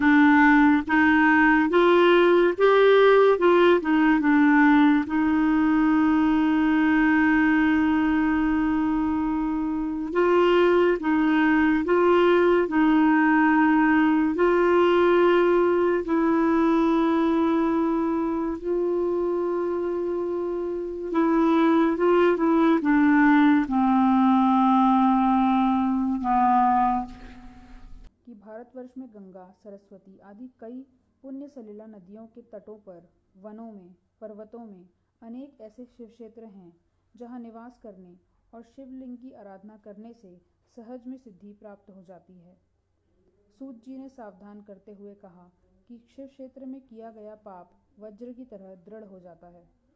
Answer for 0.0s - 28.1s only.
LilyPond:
\new Staff \with { instrumentName = "clarinet" } { \time 4/4 \tempo 4 = 71 d'4 dis'4 f'4 g'4 | f'8 dis'8 d'4 dis'2~ | dis'1 | f'4 dis'4 f'4 dis'4~ |
dis'4 f'2 e'4~ | e'2 f'2~ | f'4 e'4 f'8 e'8 d'4 | c'2. b4 | }